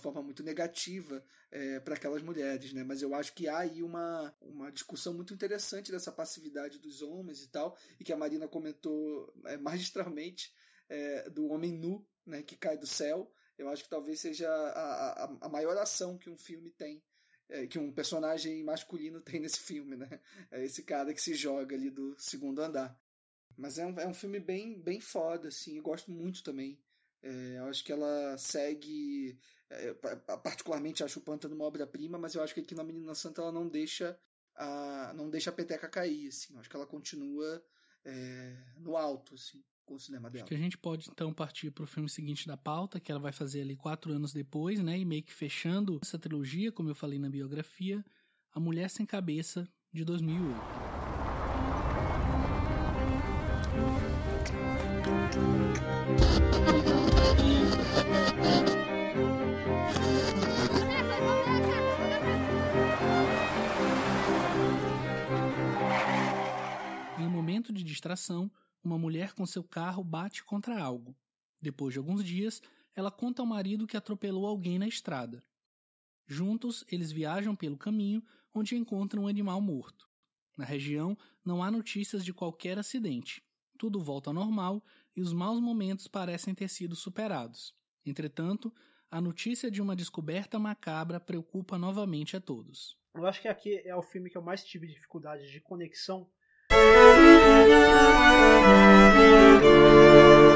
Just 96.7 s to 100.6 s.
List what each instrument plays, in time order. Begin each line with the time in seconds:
96.70 cello A3, viola A4, violin C#5 E5
96.93 cello B3, violin B4
97.15 cello C#4, viola E4, violin A4
97.42 cello A3, viola C#4
97.67 cello D4, viola D4, violin F#5
97.92 cello C#4
98.15 cello B3, violin B4
98.37 cello A3
98.62 cello G3, violin E5
99.11 cello A3, viola C#4, violin A4
99.39 violin G4
99.60 cello D3, viola A3, violin F4 D5